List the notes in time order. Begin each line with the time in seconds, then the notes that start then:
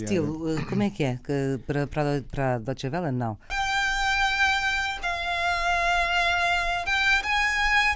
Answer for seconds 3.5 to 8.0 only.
3.50 G5
5.02 F5
6.85 G5
7.23 G#5